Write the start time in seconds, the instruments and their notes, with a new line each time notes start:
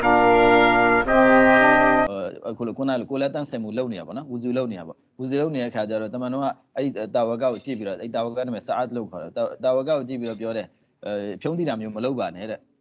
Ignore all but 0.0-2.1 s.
0.00 bassoon A#2, saxophone D4, oboe A#4, trumpet F5
1.03 bassoon C3, saxophone C4, oboe G4, trumpet D#5
1.58 saxophone D4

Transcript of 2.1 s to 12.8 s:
အခုလိုခုနကကိုလက်တန်းဆင်မှုလုပ်နေတာပေါ့နော်ဝူဇူလုပ်နေတာပေါ့ဝူဇူလုပ်နေတဲ့ခါကျတော့တမန်တော်ကအဲ့ဒီတာဝကကိုကြည့်ပြီးတော့အဲ့တာဝကနာမည်စာအတ်လို့ခေါ်တယ်တာဝကကိုကြည့်ပြီးတော့ပြောတယ်အဲဖြုံးတိတာမျိုးမလုပ်ပါနဲ့တဲ့